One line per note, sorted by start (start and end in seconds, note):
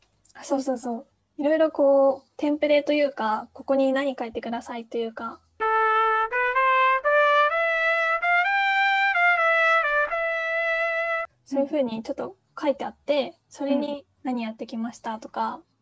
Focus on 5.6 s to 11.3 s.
5.60 6.30 A4
6.31 6.54 B4
6.54 7.01 C5
7.04 7.50 D5
7.50 8.21 E5
8.21 8.44 F5
8.44 9.14 G5
9.14 9.37 F5
9.37 9.83 E5
9.83 10.06 D5
10.10 11.25 E5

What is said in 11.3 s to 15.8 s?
そういうふうにちょっと書いてあって、それに何やってきましたとか、